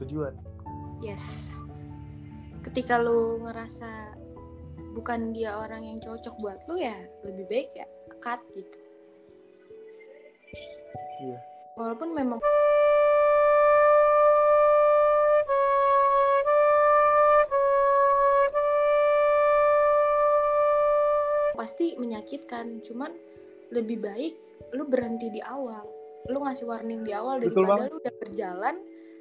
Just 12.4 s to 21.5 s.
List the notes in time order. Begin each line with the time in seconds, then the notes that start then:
12.40 D5
15.45 C#5
16.44 D5
17.48 C#5
18.51 D5